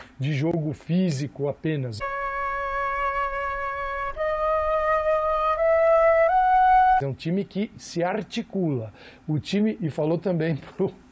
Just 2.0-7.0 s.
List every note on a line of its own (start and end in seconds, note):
2.00 4.13 C#5
4.16 5.57 D#5
5.57 6.28 E5
6.28 7.00 F#5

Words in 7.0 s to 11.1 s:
É um time que se articula. O time, e falou também